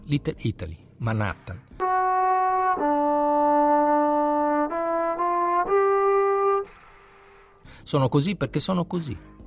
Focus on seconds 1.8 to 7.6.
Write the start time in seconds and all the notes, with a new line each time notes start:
1.80 F#4
2.79 D4
4.69 E4
5.17 F4
5.67 G4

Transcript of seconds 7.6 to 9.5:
sono così perché sono così.